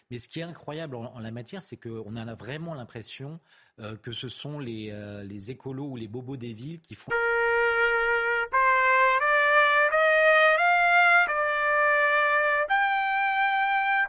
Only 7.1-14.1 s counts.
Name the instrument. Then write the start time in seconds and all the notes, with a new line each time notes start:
trumpet
7.10 A#4
8.52 C5
9.20 D5
9.90 D#5
10.57 F5
11.27 D5
12.68 G5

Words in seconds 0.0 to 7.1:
Mais ce qui est incroyable en, en la matière, c'est qu'on a vraiment l'impression euh, que ce sont les, euh, les écolos ou les bobos des villes qui font